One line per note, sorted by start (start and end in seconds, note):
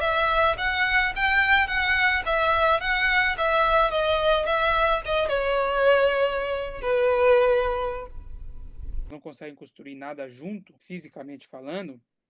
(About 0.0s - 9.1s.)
0.00 0.56 E5
0.57 1.13 F#5
1.15 1.67 G5
1.67 2.22 F#5
2.25 2.80 E5
2.80 3.36 F#5
3.37 3.90 E5
3.90 4.45 D#5
4.45 5.01 E5
5.05 5.28 D#5
5.28 6.81 C#5
6.81 8.06 B4